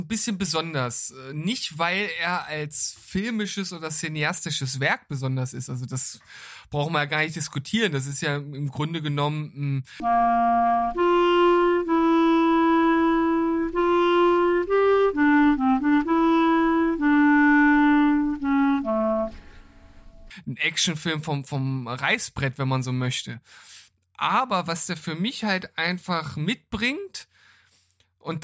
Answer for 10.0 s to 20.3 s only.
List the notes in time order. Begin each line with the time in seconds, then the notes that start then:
10.00 A#3
10.94 F4
11.84 E4
13.72 F4
14.66 G4
15.13 D4
15.56 C4
15.79 D4
16.04 E4
16.97 D4
18.39 C#4
18.82 A3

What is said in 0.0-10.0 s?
ein bisschen besonders. Äh, Nicht, weil er als filmisches oder cineastisches Werk besonders ist. Also das brauchen wir ja gar nicht diskutieren. Das ist ja im Grunde genommen ein-